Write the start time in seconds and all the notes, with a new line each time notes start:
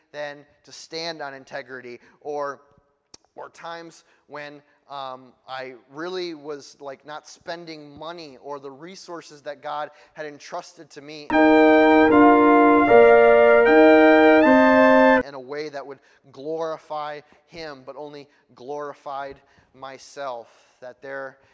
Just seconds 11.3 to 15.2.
11.30 D#4 A#4 G5
12.10 D4 F4 F5
12.86 A#3 A#4 D5
13.65 D#4 D#5 G5
14.41 C4 C5 A5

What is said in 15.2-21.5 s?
in a way that would glorify Him, but only glorified myself. That there